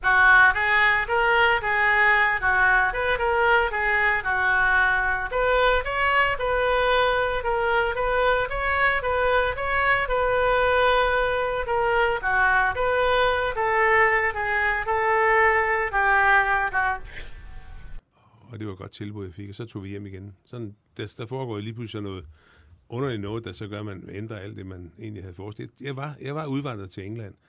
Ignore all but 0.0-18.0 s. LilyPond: \new Staff \with { instrumentName = "oboe" } { \time 4/4 \tempo 4 = 113 fis'4 gis'4 ais'4 gis'4~ | gis'8 fis'4 b'8 ais'4 gis'4 | fis'2 b'4 cis''4 | b'2 ais'4 b'4 |
cis''4 b'4 cis''4 b'4~ | b'2 ais'4 fis'4 | b'4. a'4. gis'4 | a'2 g'4. fis'8 | }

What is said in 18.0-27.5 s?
og det var et godt tilbud, jeg fik, og så tog vi hjem igen. Sådan, der, der foregår lige pludselig noget underligt noget, der så gør, at man ændrer alt det, man egentlig havde forestillet. Jeg var, jeg var udvandret til England.